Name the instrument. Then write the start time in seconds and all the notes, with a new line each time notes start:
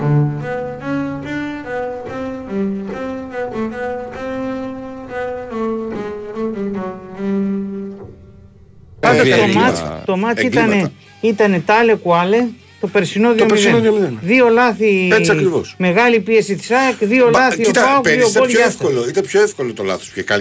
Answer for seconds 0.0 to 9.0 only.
double bass
0.00 D3
0.41 B3
0.80 C#4
1.24 D4
1.64 B3
2.09 C4
2.47 G3
2.93 C4
3.30 B3
3.53 A3
3.71 B3
4.15 C4
5.09 B3
5.50 A3
5.94 G#3
6.34 A3
6.54 G3
6.75 F#3
7.15 G3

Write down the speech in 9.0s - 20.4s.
Πάντως το Βιερίνια. μάτς, το μάτς Εγκλήματα. ήταν, ήταν τάλε κουάλε, το περσινό 2-0. Το περσινό 2-0. Δύο λάθη, Έτσι ακριβώς. μεγάλη πίεση της ΑΕΚ, δύο Μπα- λάθη ο Κοίτα, ΠΑΟΚ, δύο πέρυσι ήταν γκολ πιο για αυτά. εύκολο. Ήταν πιο εύκολο το λάθος που είχε κάνει.